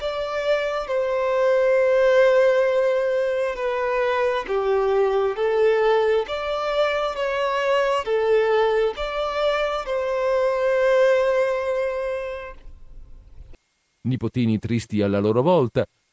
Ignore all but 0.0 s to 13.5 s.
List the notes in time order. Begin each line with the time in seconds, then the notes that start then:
0.00 D5
0.87 C5
3.55 B4
4.47 G4
5.36 A4
6.27 D5
7.15 C#5
8.04 A4
8.96 D5
9.85 C5